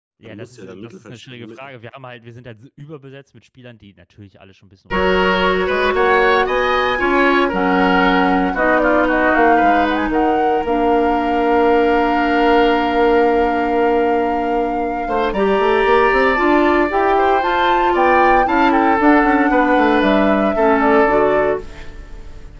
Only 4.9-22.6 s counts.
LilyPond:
<<
  \new Staff \with { instrumentName = "flute" } { \time 4/4 \tempo 4 = 115 cis''2 fis''4 gis''4~ | gis''4 fis''2 dis''8 d''8 | dis''8 f''4 fis''16 gis''16 fis''4 f''4~ | f''1~ |
f''1 | ais''2 a''4 g''4 | a''4 g''4 a''8 g''8 fis''4~ | fis''4 e''4. d''4. | }
  \new Staff \with { instrumentName = "oboe" } { \time 4/4 ais'4. b'8 cis''4 dis''4 | cis''4 ais'2 fis'8 f'8 | fis'4 b'4 ais'2~ | ais'1~ |
ais'2.~ ais'8 c''8 | d''2.~ d''8 c''8~ | c''4 d''4 f''8 a'4. | b'2 a'2 | }
  \new Staff \with { instrumentName = "clarinet" } { \time 4/4 fis'1 | f'4 cis'2 dis'4~ | dis'2. d'4~ | d'1~ |
d'1 | g'2 f'4 g'4 | f'2 e'4 d'4~ | d'2 cis'4 fis'4 | }
  \new Staff \with { instrumentName = "bassoon" } { \time 4/4 fis4. gis8 ais4 b4 | cis'4 fis2 b4~ | b8 ais8 gis4 dis4 ais4~ | ais1~ |
ais2.~ ais8 a8 | g8 a8 ais8 c'8 d'4 e'4 | f'4 b4 cis'4 d'8 cis'8 | b8 a8 g4 a4 d4 | }
>>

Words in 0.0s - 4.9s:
Ja, das ist, ja das ist eine schwierige. Frage. Wir haben halt, wir sind halt überbesetzt mit Spielern, die natürlich alle schon ein bisschen